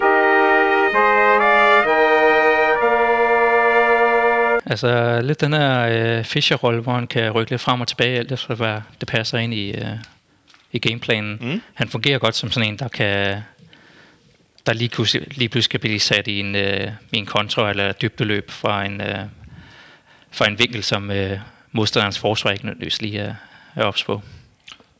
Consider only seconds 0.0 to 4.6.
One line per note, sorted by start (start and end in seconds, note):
0.00 0.92 D#4
0.00 0.91 G4
0.00 0.92 A#4
0.00 1.39 D#5
0.91 1.83 G#3
0.91 1.83 G#4
0.91 1.39 C5
1.39 1.82 D5
1.39 1.85 F5
1.82 2.75 D#3
1.82 4.60 A#4
1.82 2.74 D#5
1.82 2.78 G5
2.75 4.60 A#3
2.75 4.60 D5
2.75 4.60 F5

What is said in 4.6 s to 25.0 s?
Altså lidt den her øh, Fischer-rolle, hvor han kan rykke lidt frem og tilbage, alt efter hvad det passer ind i, øh, i gameplanen. Mm. Han fungerer godt som sådan en, der kan der lige, pludselig, lige pludselig skal blive sat i en, øh, i en kontra eller dybdeløb fra en, øh, fra en vinkel, som øh, modstanderens forsvar ikke nødvendigvis lige er, er ops på.